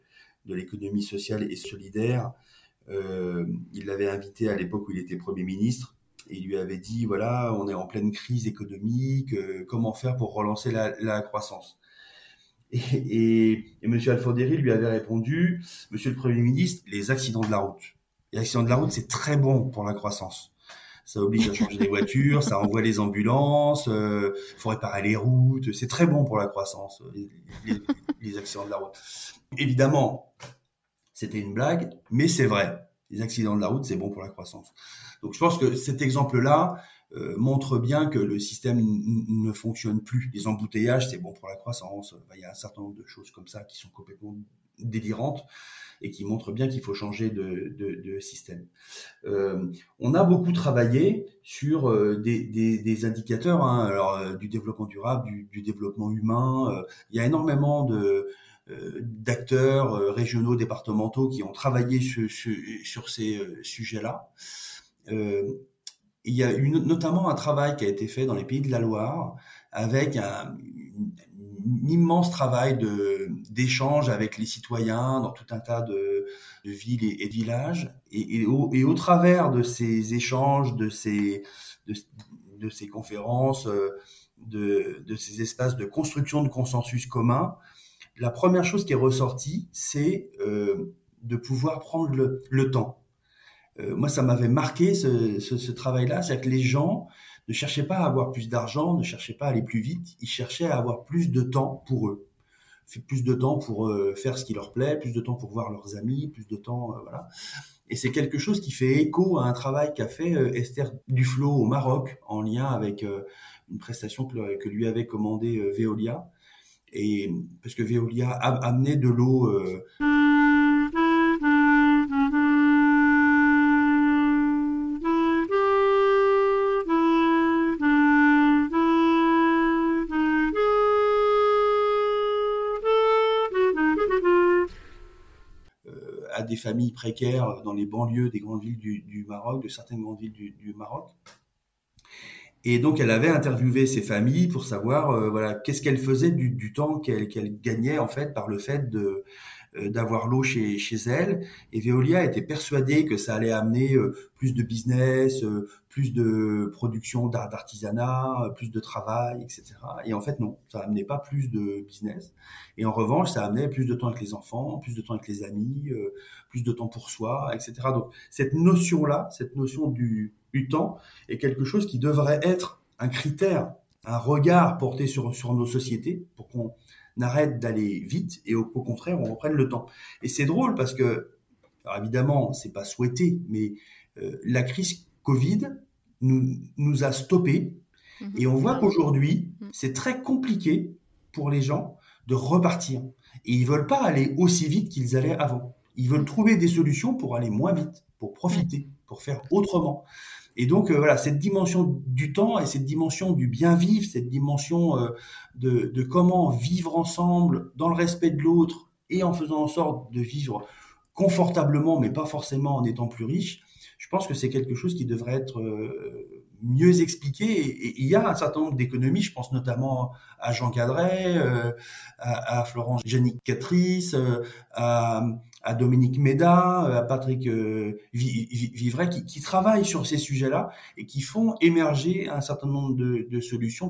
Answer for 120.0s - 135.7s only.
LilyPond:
\new Staff \with { instrumentName = "clarinet" } { \time 4/4 \tempo 4 = 131 d'2 e'4 d'4~ | d'8 cis'8 d'2.~ | d'2. e'4 | g'2. e'4~ |
e'4 d'2 e'4~ | e'2 dis'4 gis'4~ | gis'1 | a'4. fis'8 dis'8 gis'16 fis'16 f'4 | }